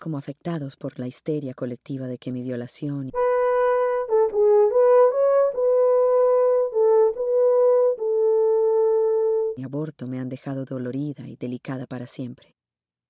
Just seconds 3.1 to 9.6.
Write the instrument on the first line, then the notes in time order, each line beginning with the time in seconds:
horn
3.13 B4
4.09 A4
4.32 G#4
4.70 B4
5.11 C#5
5.53 B4
6.72 A4
7.16 B4
7.97 A4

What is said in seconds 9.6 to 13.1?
y aborto me han dejado dolorida y delicada para siempre.